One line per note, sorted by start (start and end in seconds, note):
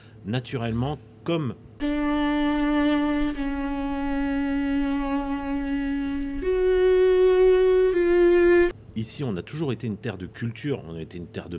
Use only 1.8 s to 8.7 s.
1.80 3.34 D4
3.35 6.42 C#4
6.42 7.93 F#4
7.93 8.70 F4